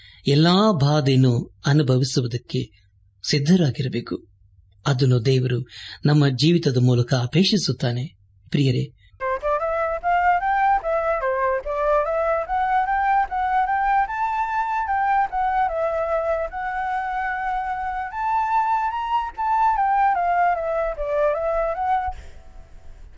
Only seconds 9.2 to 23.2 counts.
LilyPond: \new Staff \with { instrumentName = "flute" } { \time 4/4 \tempo 4 = 148 c''8 d''8 e''4 f''4 g''4 | e''4 c''4 d''4 e''4 | fis''4 g''4 fis''4 g''4 | a''2 g''4 fis''4 |
e''2 fis''2~ | fis''2 a''2 | ais''4 a''4 g''4 f''4 | e''4 d''4 e''4 fis''4 | }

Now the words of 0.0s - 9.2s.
ಎಲ್ಲಾ ಬಾಧೆಯನ್ನು ಅನುಭವಿಸುವುದಕ್ಕೆ ಸಿದ್ಧರಾಗಿರಬೇಕು. ಅದನ್ನು ದೇವರು ನಮ್ಮ ಜೀವಿತದ ಮೂಲಕ ಅಪೇಕ್ಷಿಸುತ್ತಾನೆ. ಪ್ರಿಯರೇ,